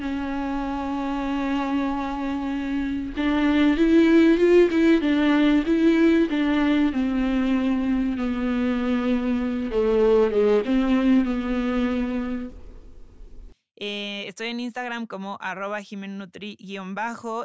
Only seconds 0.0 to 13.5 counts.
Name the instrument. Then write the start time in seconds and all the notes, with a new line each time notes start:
viola
0.00 C#4
3.16 D4
3.77 E4
4.37 F4
4.70 E4
5.01 D4
5.66 E4
6.30 D4
6.92 C4
8.17 B3
9.71 A3
10.30 G#3
10.64 C4
11.24 B3